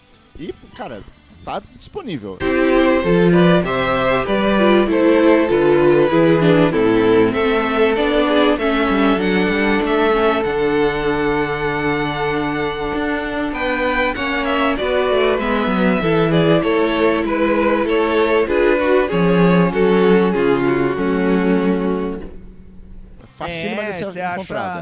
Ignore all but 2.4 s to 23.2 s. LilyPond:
<<
  \new Staff \with { instrumentName = "violin" } { \time 4/4 \tempo 4 = 97 c''4. d''8 e''4 d''4 | c''4 b'2 a'4 | e''4 d''4 e''4 fis''4 | e''4 fis''2.~ |
fis''2 g''4 fis''8 e''8 | d''4 e''4. d''8 cis''4 | b'4 cis''4 b'4 cis''4 | a'4 gis'8 fis'2~ fis'8 | }
  \new Staff \with { instrumentName = "violin" } { \time 4/4 g'4 a'8 b'8 c''4 b'4 | a'2 gis'4 e'4 | a'4. gis'8 a'2~ | a'1~ |
a'2 b'4 cis''4 | b'2 a'8 gis'8 a'4 | b'4 a'4 gis'8 fis'8 gis'4 | fis'4 f'4 cis'2 | }
  \new Staff \with { instrumentName = "viola" } { \time 4/4 e'4 f'4 g'4. f'8 | e'4 f'4 e'8 d'8 c'4~ | c'4 d'4 cis'4 d'4~ | d'8 cis'8 d'2.~ |
d'2. cis'4 | fis'4 b4 e'2~ | e'2 f'8 fis'8 cis'4~ | cis'2 a2 | }
  \new Staff \with { instrumentName = "cello" } { \time 4/4 c'4 f4 c4 g4 | a4 d4 e4 a,4 | a4 b4 a8 g8 fis8 g8 | a4 d2.~ |
d4 d'4 b4 ais4 | b8 a8 gis8 fis8 e4 a4 | gis4 a4 d'4 f4 | fis4 cis4 fis2 | }
>>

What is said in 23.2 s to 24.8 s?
É facílima é, ser você acha encontrada.